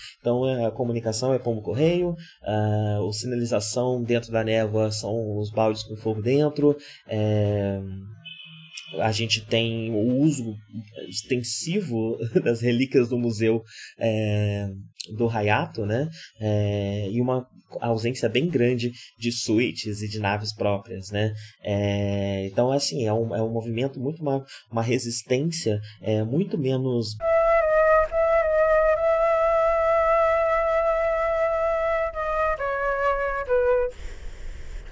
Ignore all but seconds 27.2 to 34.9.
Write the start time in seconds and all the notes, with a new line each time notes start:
27.20 E5
27.61 D#5
28.11 E5
28.42 D#5
28.95 E5
32.13 D#5
32.57 C#5
33.47 B4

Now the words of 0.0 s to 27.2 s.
Então é, a comunicação é pombo correio, a, a sinalização dentro da névoa são os baldes com fogo dentro, é, a gente tem o uso extensivo das relíquias do museu é, do Hayato, né? É, e uma ausência bem grande de suítes e de naves próprias, né? É, então, assim, é um, é um movimento muito uma, uma resistência é, muito menos